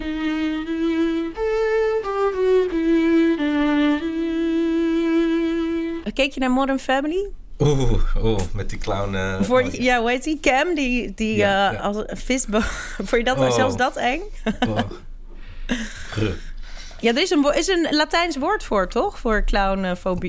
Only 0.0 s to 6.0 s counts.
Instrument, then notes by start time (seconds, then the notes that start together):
viola
0.00 D#4
0.65 E4
1.35 A4
2.03 G4
2.33 F#4
2.71 E4
3.38 D4
4.00 E4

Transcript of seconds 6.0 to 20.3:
Keek je naar Modern Family? Oeh, oeh, met die clown. eh, Voor, ja, hoe heet die? Cam, die, die Ja, eh, ja. als een visbo... Vond je dat Oh. zelfs dat eng? oh. Ja, er is een, is een Latijns woord voor, toch? Voor clownfobie.